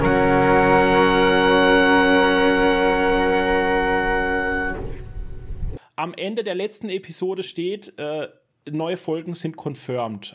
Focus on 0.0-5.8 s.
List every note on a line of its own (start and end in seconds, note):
0.00 4.75 F#3
0.00 4.74 C#4
0.00 4.74 A#4
0.00 4.77 F#5